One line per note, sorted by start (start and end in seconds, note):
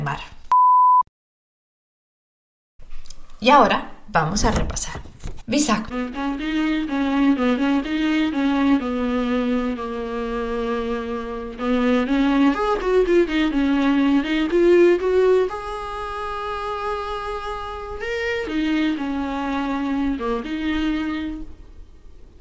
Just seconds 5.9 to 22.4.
5.90 6.13 B3
6.14 6.38 C#4
6.39 6.87 D#4
6.88 7.36 C#4
7.36 7.57 B3
7.57 7.81 C#4
7.84 8.32 D#4
8.32 8.79 C#4
8.79 9.76 B3
9.77 11.58 A#3
11.59 12.06 B3
12.06 12.54 C#4
12.54 12.78 G#4
12.81 13.05 F#4
13.06 13.27 F4
13.27 13.51 D#4
13.51 14.23 C#4
14.23 14.47 D#4
14.50 14.99 F4
14.99 15.48 F#4
15.49 18.01 G#4
18.01 18.47 A#4
18.47 18.96 D#4
18.97 20.18 C#4
20.19 20.43 A#3
20.44 21.41 D#4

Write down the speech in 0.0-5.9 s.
mar. Y ahora vamos a repasar. Wie sagt